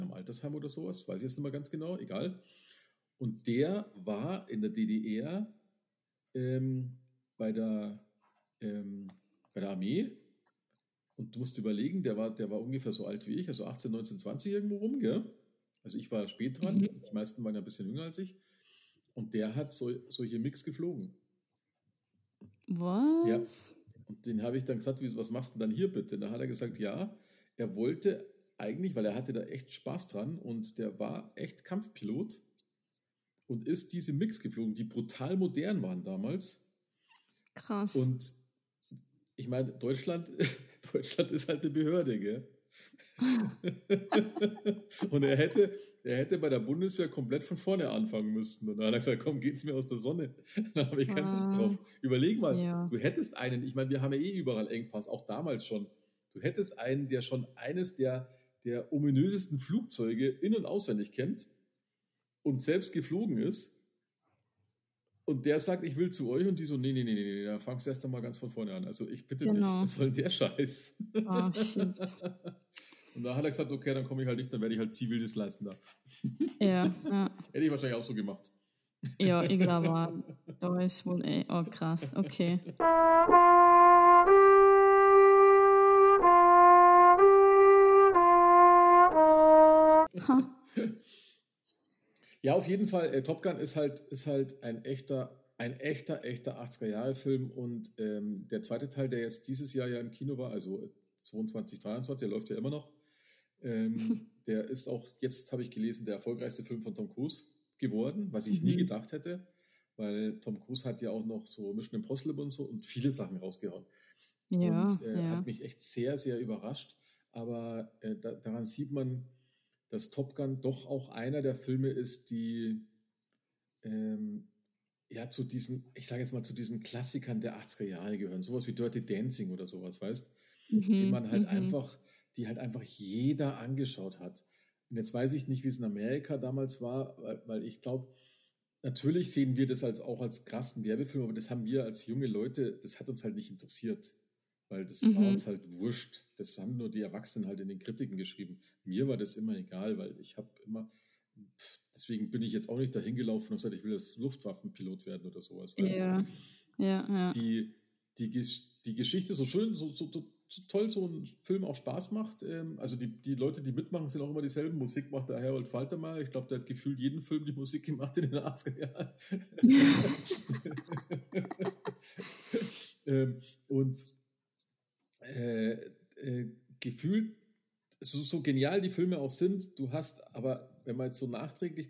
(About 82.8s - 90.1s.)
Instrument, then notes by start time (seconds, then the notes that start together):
trombone
82.80 E4
83.30 F4
84.26 G4
86.21 F4
87.18 G4
88.13 F4
89.10 D#4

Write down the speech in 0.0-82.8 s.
einem Altersheim oder sowas, weiß ich jetzt nicht mehr ganz genau, egal. Und der war in der DDR ähm, bei, der, ähm, bei der Armee und du musst überlegen, der war, der war ungefähr so alt wie ich, also 18, 19, 20 irgendwo rum, gell? Also ich war spät dran, mhm. die meisten waren ja ein bisschen jünger als ich. Und der hat so, solche Mix geflogen. Was? Und den habe ich dann gesagt, was machst du denn dann hier bitte? Und da hat er gesagt, ja, er wollte eigentlich, weil er hatte da echt Spaß dran und der war echt Kampfpilot und ist diese Mix geflogen, die brutal modern waren damals. Krass. Und ich meine, Deutschland, Deutschland ist halt eine Behörde, gell? und er hätte, er hätte bei der Bundeswehr komplett von vorne anfangen müssen. Und dann hat er gesagt, komm, geht's mir aus der Sonne. Da habe ich keinen Bock drauf. Überleg mal, Ja. du hättest einen, ich meine, wir haben ja eh überall Engpass, auch damals schon. Du hättest einen, der schon eines der, der ominösesten Flugzeuge in- und auswendig kennt und selbst geflogen ist. Und der sagt, ich will zu euch und die so, nee, nee, nee, nee, nee, da fangst du erst einmal ganz von vorne an. Also ich bitte Genau. dich, was soll denn der Scheiß? Ah, shit. Und da hat er gesagt, okay, dann komme ich halt nicht, dann werde ich halt Zivildienst leisten da. Ja, ja. Hätte ich wahrscheinlich auch so gemacht. Ja, ich glaube, da ist wohl eh. Oh, krass, okay.